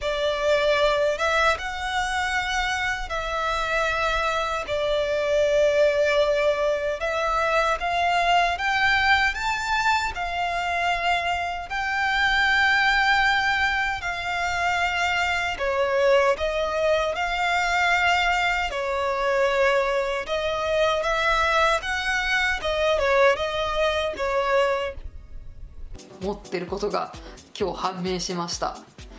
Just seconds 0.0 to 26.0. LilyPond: \new Staff \with { instrumentName = "violin" } { \time 4/4 \tempo 4 = 77 d''4. e''8 fis''2 | e''2 d''2~ | d''4 e''4 f''4 g''4 | a''4 f''2 g''4~ |
g''2 f''2 | cis''4 dis''4 f''2 | cis''2 dis''4 e''4 | fis''4 dis''8 cis''8 dis''4 cis''4 | }